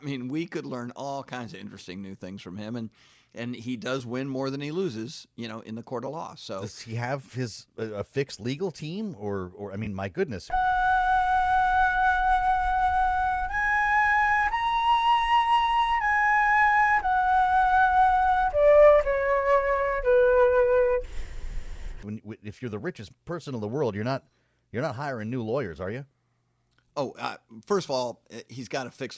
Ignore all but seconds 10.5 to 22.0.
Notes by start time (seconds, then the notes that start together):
10.50 F#5
13.49 G#5
14.50 A#5
16.00 G#5
17.01 F#5
18.52 D5
19.04 C#5
20.03 B4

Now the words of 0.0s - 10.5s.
mean, we could learn all kinds of interesting new things from him, and and he does win more than he loses, you know, in the court of law. So Does he have his a, a fixed legal team, or or I mean, my goodness,